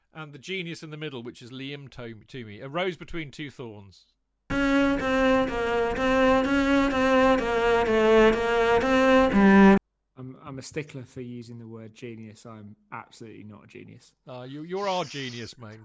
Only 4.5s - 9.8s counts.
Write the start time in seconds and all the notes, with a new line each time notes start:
4.50 C#4
5.00 C4
5.48 A#3
5.96 C4
6.44 C#4
6.91 C4
7.38 A#3
7.86 A3
8.33 A#3
8.81 C4
9.32 G3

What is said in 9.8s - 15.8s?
I'm I'm a stickler for using the word genius. I'm absolutely not a genius. Uh, you you're our genius, mate.